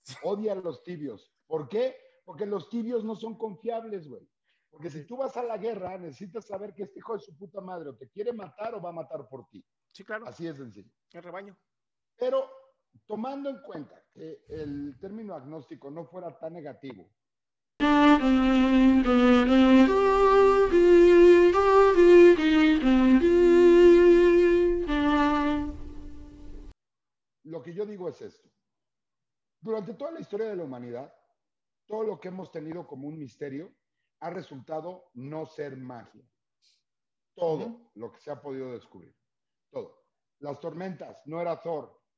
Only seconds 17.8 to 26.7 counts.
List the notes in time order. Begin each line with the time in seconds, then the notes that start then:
17.80 D4
18.19 C4
19.04 B3
19.46 C4
19.87 G4
20.71 F4
21.53 G4
21.94 F4
22.37 D#4
22.81 C4
23.20 F4
24.87 D4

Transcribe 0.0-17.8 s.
Odia a los tibios. ¿Por qué? Porque los tibios no son confiables, güey. Porque si tú vas a la guerra, necesitas saber que este hijo de su puta madre o te quiere matar o va a matar por ti. Sí, claro. Así es sencillo. El rebaño. Pero tomando en cuenta que el término agnóstico no fuera tan negativo,